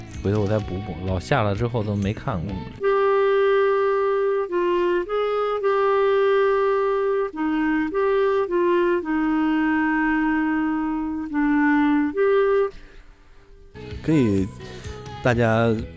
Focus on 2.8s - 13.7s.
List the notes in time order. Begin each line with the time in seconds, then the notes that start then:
2.80 G4
4.48 F4
5.05 G#4
5.60 G4
7.33 D#4
7.91 G4
8.47 F4
9.01 D#4
11.30 D4
12.13 G4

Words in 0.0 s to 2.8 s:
回头我再补补，老下了之后都没看过。